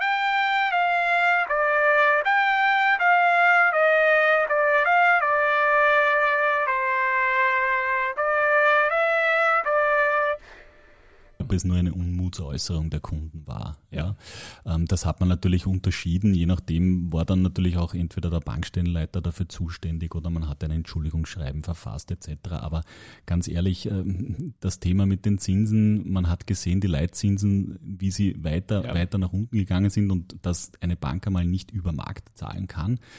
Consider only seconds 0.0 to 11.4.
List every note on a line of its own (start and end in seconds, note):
0.00 0.71 G5
0.71 1.45 F5
1.48 2.23 D5
2.24 2.98 G5
2.99 3.72 F5
3.72 4.46 D#5
4.48 4.85 D5
4.85 5.20 F5
5.20 6.66 D5
6.66 8.15 C5
8.16 8.90 D5
8.90 9.64 E5
9.64 10.38 D5